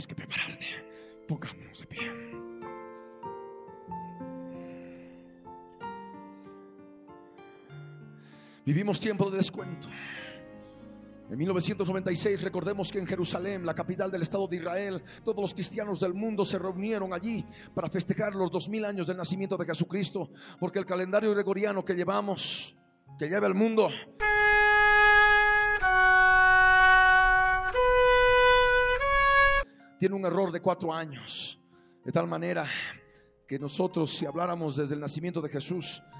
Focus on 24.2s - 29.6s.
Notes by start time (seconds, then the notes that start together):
24.20 G#4
25.80 F#4
27.74 B4
28.99 C#5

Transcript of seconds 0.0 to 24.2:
que prepararte. Pongámonos de pie. Vivimos tiempo de descuento. En 1996 recordemos que en Jerusalén, la capital del Estado de Israel, todos los cristianos del mundo se reunieron allí para festejar los dos mil años del nacimiento de Jesucristo, porque el calendario gregoriano que llevamos, que lleva el mundo,